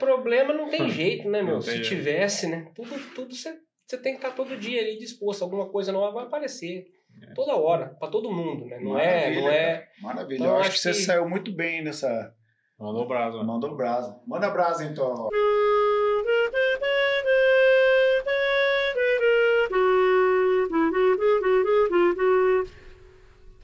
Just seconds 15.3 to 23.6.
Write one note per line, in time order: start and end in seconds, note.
15.30 16.24 G#4
16.24 16.49 A#4
16.52 16.77 C5
16.80 17.24 C#5
17.24 18.22 C5
18.25 18.95 C#5
18.95 19.19 B4
19.19 19.68 A#4
19.70 20.67 F#4
20.69 20.91 E4
20.91 21.15 F#4
21.17 21.40 G#4
21.40 21.63 F#4
21.63 21.88 G#4
21.89 22.14 F4
22.15 22.64 F#4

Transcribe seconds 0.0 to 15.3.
pro- problema não tem jeito, né, meu? Se tivesse, né? Tudo, tudo você, você tem que estar todo dia ali disposto. Alguma coisa nova vai aparecer. É. Toda hora, pra todo mundo, né? Não é, Maravilha, não é. Maravilha. Então, eu acho acho que você que- saiu muito bem nessa. Mandou mano. Mandou brasa. Manda brasa, então.